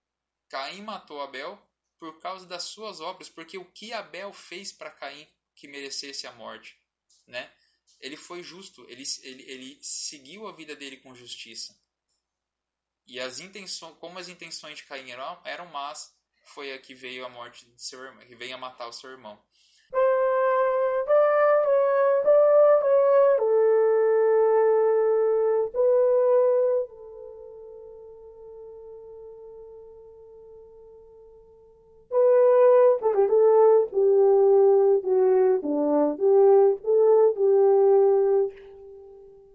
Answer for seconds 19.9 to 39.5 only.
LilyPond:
\new Staff \with { instrumentName = "horn" } { \time 4/4 \tempo 4 = 103 c''2 d''4 cis''4 | d''4 cis''4 a'2~ | a'2 b'2 | a'1~ |
a'1~ | a'4 b'4. a'16 g'16 a'4 | g'2 fis'4 d'4 | g'4 a'4 g'2 | }